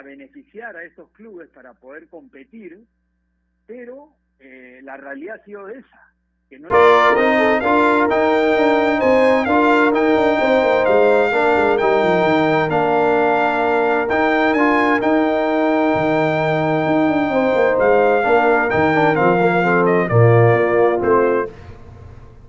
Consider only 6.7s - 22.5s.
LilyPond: <<
  \new Staff \with { instrumentName = "trumpet" } { \time 4/4 \tempo 4 = 130 d''4 dis''4 f''4 g''4~ | g''4 gis''4 f''4 g''4~ | g''4 f''2 g''4~ | g''4 f''2. |
g''4 gis''4 g''2~ | g''1 | f''2 g''4 f''4~ | f''8 dis''8 d''2 c''4 | }
  \new Staff \with { instrumentName = "horn" } { \time 4/4 ais'4. a'8 ais'2~ | ais'4 c''4 ais'2 | c''2 ais'2~ | ais'1~ |
ais'1~ | ais'2. c''4~ | c''4 ais'2. | a'4 f'2. | }
  \new Staff \with { instrumentName = "trombone" } { \time 4/4 f'4 dis'4 f'4 dis'4~ | dis'2 f'4 dis'4~ | dis'2 d'4 dis'4~ | dis'4 d'2. |
dis'4 f'4 dis'2~ | dis'1~ | dis'4 d'4 dis'8 d'8 c'8 ais8 | c'4 ais2 c'4 | }
  \new Staff \with { instrumentName = "tuba" } { \time 4/4 ais4 c'4 d'4 dis'4 | d'4 c'4 d'4 dis'8 d'8 | c'8 ais8 gis4 ais8 gis8 g8 f8 | dis4 ais2. |
dis'4 d'4 dis'2 | dis2 dis'8 d'8 c'8 ais8 | gis4 ais4 dis4 f4~ | f4 ais,4 ais4 a4 | }
>>